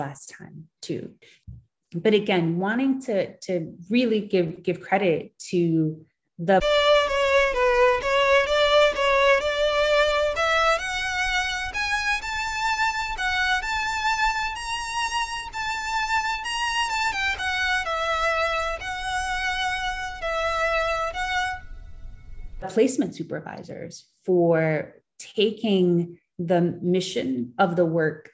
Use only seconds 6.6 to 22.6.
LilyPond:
\new Staff \with { instrumentName = "violin" } { \time 4/4 \tempo 4 = 128 d''4 cis''4 b'4 cis''4 | d''4 cis''4 d''2 | e''4 fis''2 gis''4 | a''2 fis''4 a''4~ |
a''4 ais''2 a''4~ | a''4 ais''4 a''8 g''8 fis''4 | e''2 fis''2~ | fis''4 e''2 fis''4 | }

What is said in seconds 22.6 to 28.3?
placement supervisors for taking the mission of the work